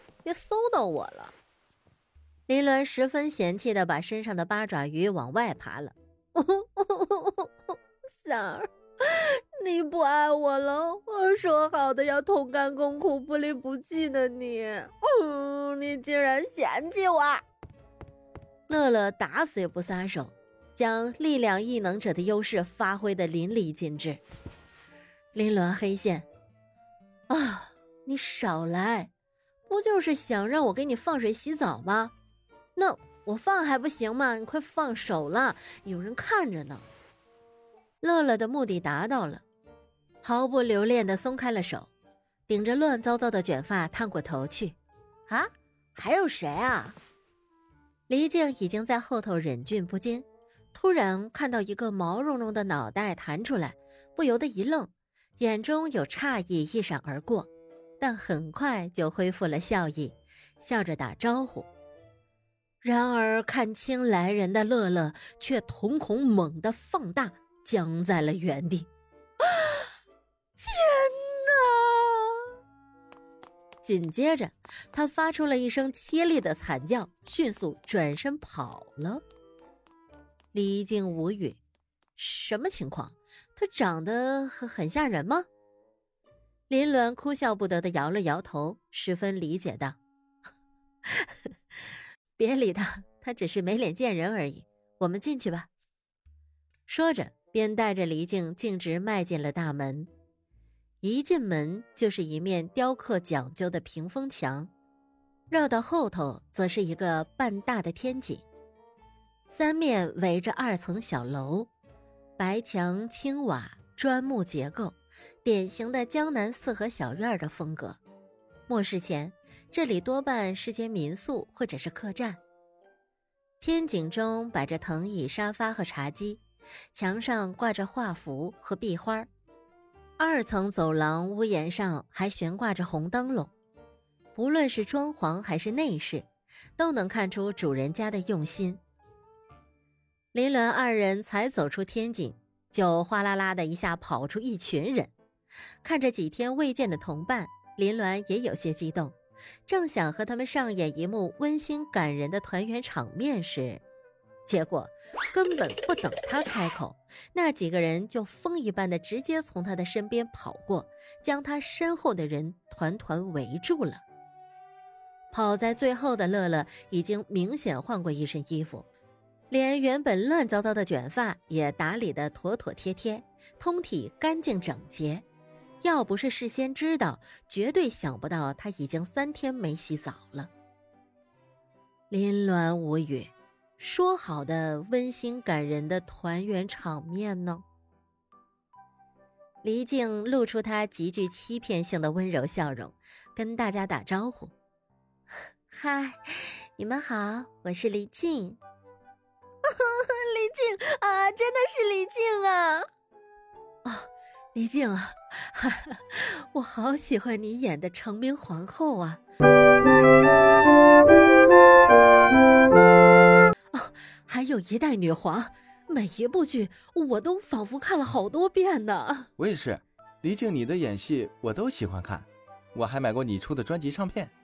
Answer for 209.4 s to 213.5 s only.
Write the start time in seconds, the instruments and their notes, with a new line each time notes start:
209.40 tuba B3, trombone G4, horn D5, trumpet G5
209.83 tuba C4, horn C5, trumpet A5
210.03 trumpet E5
210.22 tuba C#4, horn E5, trumpet A5
210.63 tuba D4, trombone F4, horn D5
211.06 tuba E4, trombone G4, trumpet G5
211.27 horn C5
211.47 tuba F4, trombone F4, trumpet A5
211.87 tuba A#3, horn D5, trumpet G5
212.29 tuba C4, trombone E4, horn C5
212.70 tuba F3, trombone A4, trumpet F5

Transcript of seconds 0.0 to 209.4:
别搜到我了！林鸾十分嫌弃的把身上的八爪鱼往外爬了，哦哦哦哦三儿。你不爱我了？我说好的要同甘共苦、不离不弃的你，嗯，你竟然嫌弃我！乐乐打死也不撒手，将力量异能者的优势发挥的淋漓尽致。林鸾黑线啊，你少来！不就是想让我给你放水洗澡吗？那我放还不行吗？你快放手了，有人看着呢。乐乐的目的达到了。毫不留恋的松开了手，顶着乱糟糟的卷发探过头去。啊，还有谁啊？黎静已经在后头忍俊不禁，突然看到一个毛茸茸的脑袋弹出来，不由得一愣，眼中有诧异一闪而过，但很快就恢复了笑意，笑着打招呼。然而看清来人的乐乐却瞳孔猛地放大，僵在了原地。天哪！紧接着，他发出了一声凄厉的惨叫，迅速转身跑了。李靖无语，什么情况？他长得很很吓人吗？林鸾哭笑不得的摇了摇头，十分理解道：“别理他，他只是没脸见人而已。我们进去吧。”说着，便带着黎静径直迈进了大门。一进门就是一面雕刻讲究的屏风墙，绕到后头则是一个半大的天井，三面围着二层小楼，白墙青瓦砖木结构，典型的江南四合小院的风格。末世前，这里多半是间民宿或者是客栈。天井中摆着藤椅、沙发和茶几，墙上挂着画幅和壁画。二层走廊屋檐上还悬挂着红灯笼，不论是装潢还是内饰，都能看出主人家的用心。林鸾二人才走出天井，就哗啦啦的一下跑出一群人，看着几天未见的同伴，林鸾也有些激动，正想和他们上演一幕温馨感人的团圆场面时。结果根本不等他开口，那几个人就风一般的直接从他的身边跑过，将他身后的人团团围住了。跑在最后的乐乐已经明显换过一身衣服，连原本乱糟糟的卷发也打理的妥妥帖帖，通体干净整洁。要不是事先知道，绝对想不到他已经三天没洗澡了。林鸾无语。说好的温馨感人的团圆场面呢？黎静露出她极具欺骗性的温柔笑容，跟大家打招呼：“嗨，你们好，我是黎静。”黎静啊，真的是黎静啊！哦，黎静啊，我好喜欢你演的成名皇后啊！